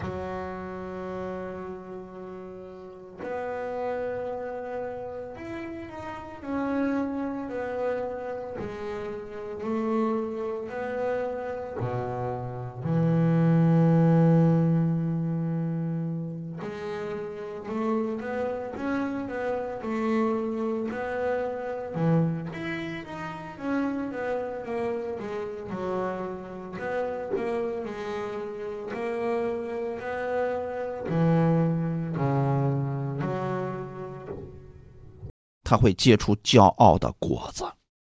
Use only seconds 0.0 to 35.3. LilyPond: \new Staff \with { instrumentName = "double bass" } { \time 4/4 \tempo 4 = 56 fis2. b4~ | b4 e'8 dis'8 cis'4 b4 | gis4 a4 b4 b,4 | e2.~ e8 gis8~ |
gis8 a8 b8 cis'8 b8 a4 b8~ | b8 e8 e'8 dis'8 cis'8 b8 ais8 gis8 | fis4 b8 ais8 gis4 ais4 | b4 e4 cis4 fis4 | }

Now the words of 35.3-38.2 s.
他会结出骄傲的果子，